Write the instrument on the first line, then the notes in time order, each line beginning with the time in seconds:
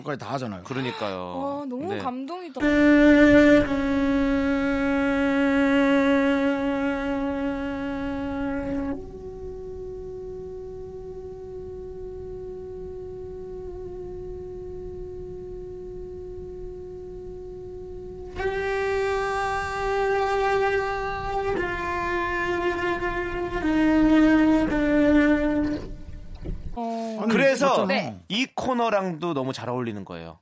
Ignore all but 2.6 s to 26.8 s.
cello
2.60 D4
3.65 C#4
8.92 F#4
18.39 G4
21.57 F4
23.61 D#4
24.70 D4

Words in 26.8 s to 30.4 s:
아니, 그래서 그렇잖아. 네. 이 코너랑도 너무 잘 어울리는 거예요.